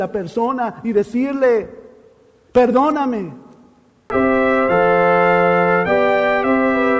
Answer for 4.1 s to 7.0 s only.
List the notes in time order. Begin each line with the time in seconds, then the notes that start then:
4.10 C4 G4 C5 E5
4.68 F3 A4 F5
5.85 B3 G4 D5 G5
6.43 C4 C5 E5
6.74 B4